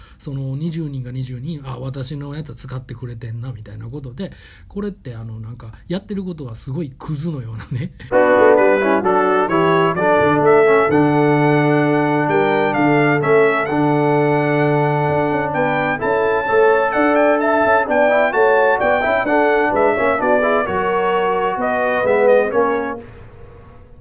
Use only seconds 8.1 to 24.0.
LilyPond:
<<
  \new Staff \with { instrumentName = "trumpet" } { \time 4/4 \tempo 4 = 129 fis'4 b'4 a'4 cis''4 | d''4 e''4 fis''2~ | fis''4 g''4 f''4 e''4 | fis''1 |
g''4 a''2 fis''8 g''8 | a''4 g''4 a''4 g''4 | fis''4 e''4 d''4 cis''4~ | cis''4 dis''4 e''8 dis''8 cis''4 | }
  \new Staff \with { instrumentName = "horn" } { \time 4/4 d'4. e'8 fis'4 g'4 | a'1~ | a'4 ais'4 a'2~ | a'1 |
b'4 a'4 cis''4 d''4 | e''4 d''4 cis''4 d''8 e''8 | a'4 b'8 cis''8 fis'8 gis'8 ais'4~ | ais'4 b'2 ais'4 | }
  \new Staff \with { instrumentName = "trombone" } { \time 4/4 b4. cis'8 d'4 e'4 | d'4. cis'8 d'2~ | d'2. cis'4 | d'1~ |
d'4 e'4 a'2~ | a'4 d'8 e'8 fis'4. e'8 | d'4. cis'8 d'8 e'8 fis'4~ | fis'2 b4 cis'4 | }
  \new Staff \with { instrumentName = "tuba" } { \time 4/4 b8 a8 g4 fis4 e4 | fis8 d8 a4 d2~ | d4 g4 d4 a4 | d2. d'8 cis'8 |
b4 cis'4 a4 d'4~ | d'8 cis'8 b4 a4 b8 cis'8 | d'4 gis8 ais8 b4 fis4~ | fis4 b4 gis4 ais4 | }
>>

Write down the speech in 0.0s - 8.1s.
その20人が20人あ私のやつ使ってくれてんなみたいなことで これってあのなんかやってることはすごいクズのようなね